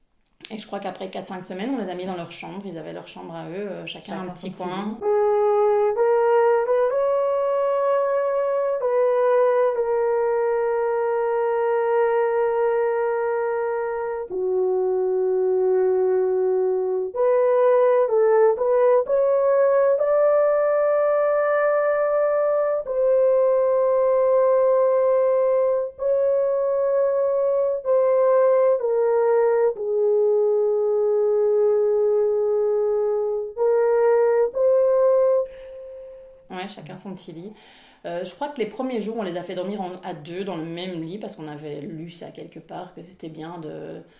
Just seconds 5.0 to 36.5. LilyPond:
\new Staff \with { instrumentName = "horn" } { \time 4/4 \tempo 4 = 63 gis'4 ais'8. b'16 cis''2 | b'4 ais'2.~ | ais'4.~ ais'16 fis'2~ fis'16~ | fis'8. b'4 a'8 b'8 cis''4 d''16~ |
d''2~ d''8. c''4~ c''16~ | c''2 cis''2 | c''4 ais'4 gis'2~ | gis'2 ais'4 c''4 | }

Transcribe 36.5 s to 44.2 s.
Ouais, chacun son petit lit. Euh, je crois que les premiers jours, on les a fait dormir à deux dans le même lit parce qu'on avait lu ça quelque part, que c'était bien de